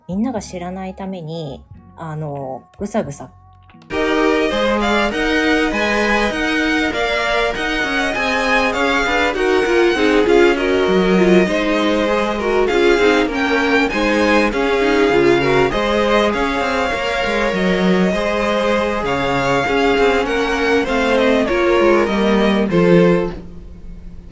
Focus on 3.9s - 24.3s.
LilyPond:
<<
  \new Staff \with { instrumentName = "violin" } { \time 4/4 \tempo 4 = 99 dis''4. f''8 fis''4 gis''4 | fis''4 f''4 fis''4 gis''4 | f''4 fis''4. f''8 dis''4~ | dis''2~ dis''8 f''4 g''8~ |
g''8 gis''4 f''2 dis''8~ | dis''8 f''2 dis''4.~ | dis''4 f''2 fis''4 | f''8 dis''8 cis''4 dis''4 c''4 | }
  \new Staff \with { instrumentName = "violin" } { \time 4/4 ais'4 c''8 d''8 dis''2~ | dis''4 d''4 dis''2 | cis''8 b'8 ais'4 gis'4 ais'4~ | ais'8 c''4. ais'8 gis'4 ais'8~ |
ais'8 c''4 gis'4. ais'8 c''8~ | c''8 cis''2. c''8~ | c''4 cis''4 gis'4 ais'4 | c''4 ais'2 a'4 | }
  \new Staff \with { instrumentName = "viola" } { \time 4/4 g'4 gis'4 ais'4 b'4 | ais'2. gis'4~ | gis'4 fis'8 f'8 dis'8 f'8 fis'4 | f'8 dis'4 gis'8 fis'8 f'8 dis'8 cis'8~ |
cis'8 dis'4 cis'8 dis'8 f'8 fis'8 gis'8~ | gis'4. ais'2 gis'8~ | gis'2 cis'2 | c'4 f'4 ais4 f'4 | }
  \new Staff \with { instrumentName = "cello" } { \time 4/4 dis'4 gis4 dis'4 gis4 | dis'4 ais4 dis'8 cis'8 c'4 | cis'8 d'8 dis'8 ais8 c'8 cis'4 fis8~ | fis8 gis2 cis'8 c'8 ais8~ |
ais8 gis4 cis'4 cis4 gis8~ | gis8 cis'8 c'8 ais8 gis8 fis4 gis8~ | gis4 cis4 cis'8 c'8 ais4 | a4 ais8 gis8 g4 f4 | }
>>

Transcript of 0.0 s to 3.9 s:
みんなが知らないために、あの、ぐさぐさ、